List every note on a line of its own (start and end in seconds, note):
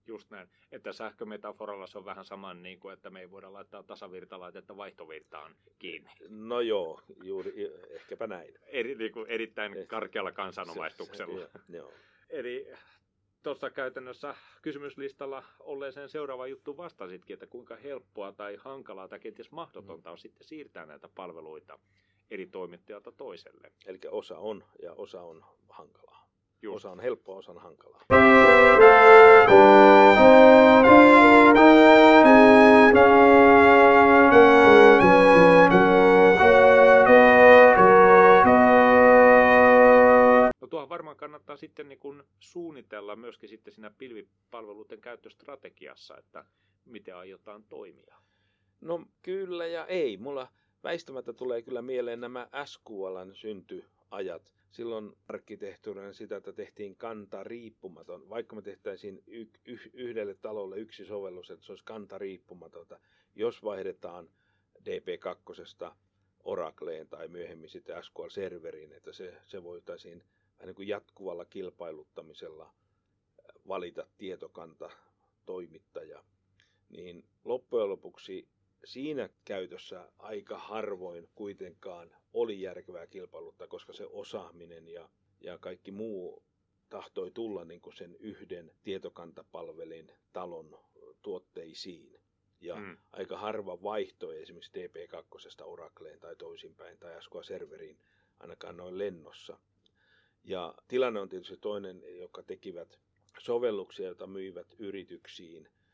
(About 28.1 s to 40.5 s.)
28.10 28.44 C4
28.10 28.79 G4
28.10 29.48 C5
28.10 28.80 E5
28.44 28.76 B3
28.76 29.44 A3
28.76 29.48 A4
28.76 29.47 F5
29.47 30.17 G3
29.47 30.15 D4
29.47 30.17 B4
29.47 30.83 G5
30.15 30.87 C4
30.15 30.84 D#4
30.15 31.20 C5
30.83 31.55 D4
30.83 31.55 F4
30.83 31.52 F5
31.20 32.24 A#4
31.55 32.23 D#4
31.55 32.91 D#4
31.55 32.24 G5
32.23 32.92 C4
32.23 34.31 G#4
32.23 32.93 G#5
32.91 36.36 C#4
32.91 34.31 C#4
32.91 34.31 F5
34.31 34.64 A#3
34.31 35.01 A#4
34.31 34.99 F#5
34.64 34.99 G#3
34.99 35.34 F#3
34.99 35.70 B4
34.99 35.68 G#5
35.34 35.68 F3
35.70 36.39 F#3
35.70 36.39 A#4
35.70 37.05 F#5
36.39 37.07 A#3
36.39 40.51 F#4
36.39 37.07 C#5
37.05 37.76 B3
37.05 37.75 B4
37.05 37.74 D#5
37.75 38.43 F#3
37.75 38.44 A#4
37.75 38.45 C#5
38.43 40.50 B3
38.43 40.51 B4
38.43 40.51 D#5